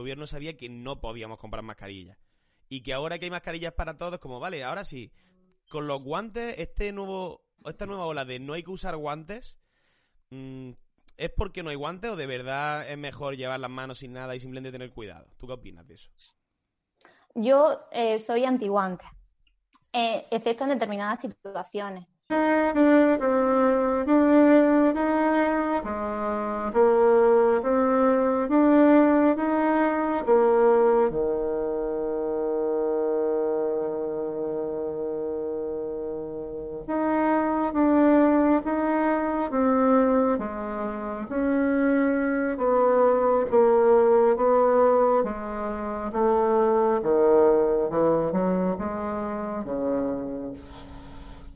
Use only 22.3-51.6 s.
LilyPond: \new Staff \with { instrumentName = "bassoon" } { \time 4/4 \tempo 4 = 68 dis'8 d'8 c'4 d'4 dis'4 | gis4 ais4 c'4 d'4 | dis'4 ais4 dis2~ | dis1~ |
dis8 dis'4 d'4 dis'4 c'8~ | c'8 gis4 cis'4. b4 | ais4 b4 gis4 a4 | dis4 e8 fis8 gis4 cis4 | }